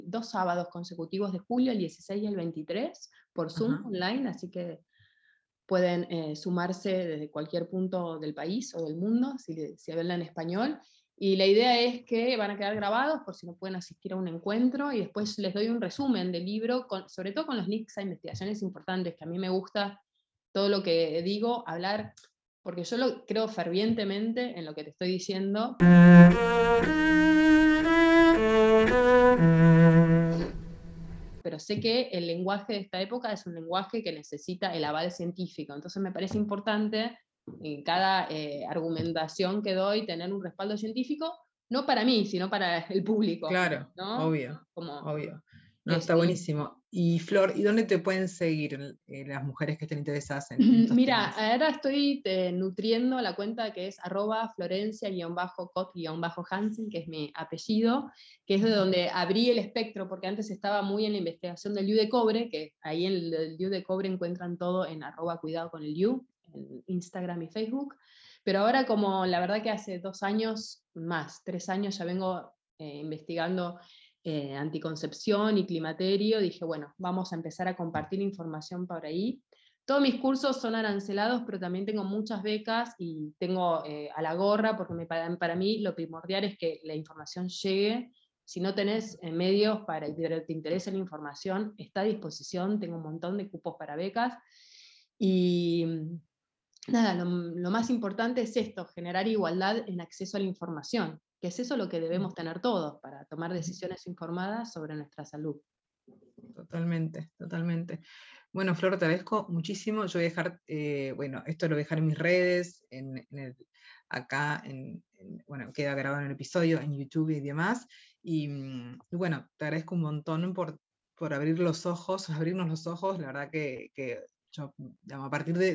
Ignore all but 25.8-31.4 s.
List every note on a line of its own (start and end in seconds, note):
25.80 26.31 F3
26.31 26.83 A#3
26.85 27.84 D#4
27.84 28.35 E4
28.35 28.87 A3
28.89 29.37 B3
29.37 30.40 E3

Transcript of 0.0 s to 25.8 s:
dos sábados consecutivos de julio, el 16 y el 23, por Zoom online, así que pueden eh, sumarse desde cualquier punto del país o del mundo, si, si hablan español. Y la idea es que van a quedar grabados por si no pueden asistir a un encuentro y después les doy un resumen del libro, con, sobre todo con los links a investigaciones importantes, que a mí me gusta todo lo que digo, hablar porque yo lo creo fervientemente en lo que te estoy diciendo,